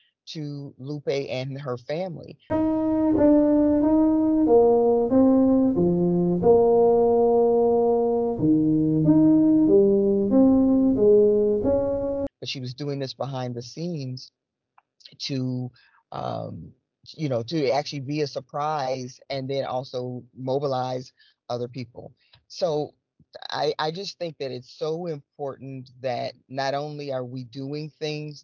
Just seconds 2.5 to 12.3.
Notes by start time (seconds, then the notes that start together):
2.50 D#4
3.17 D4
3.82 D#4
4.46 A#3
5.10 C4
5.75 F3
6.42 A#3
8.39 D#3
9.04 D#4
9.67 G3
10.30 C4
10.95 G#3
11.63 C#4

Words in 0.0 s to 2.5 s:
to Lupe and her family.